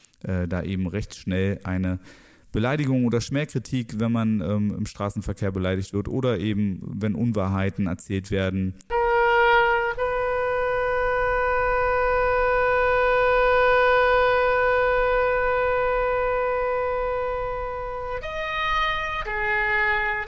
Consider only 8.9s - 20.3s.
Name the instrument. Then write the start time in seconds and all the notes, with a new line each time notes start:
oboe
8.90 A#4
9.97 B4
18.22 D#5
19.25 G#4